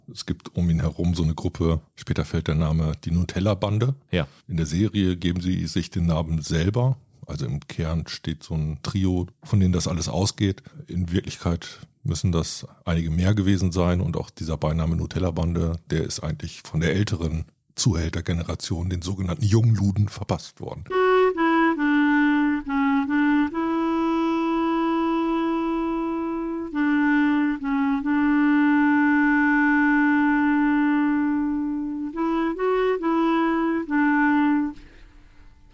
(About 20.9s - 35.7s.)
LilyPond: \new Staff \with { instrumentName = "clarinet" } { \time 4/4 \tempo 4 = 139 fis'4 e'4 d'2 | cis'4 d'4 e'2~ | e'1~ | e'4. d'2 cis'8~ |
cis'8 d'2.~ d'8~ | d'1~ | d'2 e'4 fis'4 | e'2 d'2 | }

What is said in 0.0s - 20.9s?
Es gibt um ihn herum so eine Gruppe, später fällt der Name die Nutella-Bande. Ja. In der Serie geben sie sich den Namen selber also im Kern steht so ein Trio, von denen das alles ausgeht. In Wirklichkeit müssen das einige mehr gewesen sein und auch dieser Beiname Nutella-Bande, der ist eigentlich von der älteren Zuhältergeneration, den sogenannten Jungluden, verpasst worden.